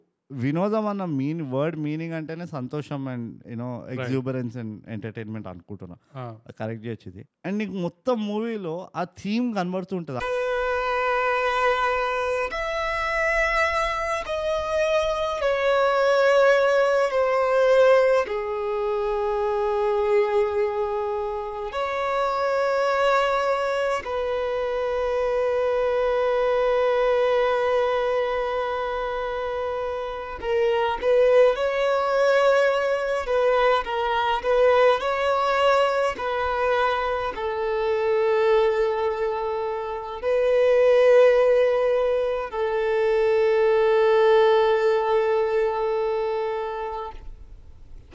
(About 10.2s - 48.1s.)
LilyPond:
\new Staff \with { instrumentName = "violin" } { \time 4/4 \tempo 4 = 52 b'2 e''4. dis''8~ | dis''8 cis''4. c''4 gis'4~ | gis'2 cis''2 | b'1~ |
b'4. ais'8 b'8 cis''4. | b'8 ais'8 b'8 cis''4 b'4 a'8~ | a'2 b'2 | a'1 | }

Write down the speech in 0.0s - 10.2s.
వినోదం అన్న మీన్ వర్డ్ మీనింగ్ అంటేనే సంతోషం and you know exuberance and entertainment అనుకుంటున్నా. కరెక్ట్ చేయొచ్చు ఇది. అండ్ నీకు మొత్తం మూవీలో ఆ థీమ్ కనబడుతూ ఉంటుంది.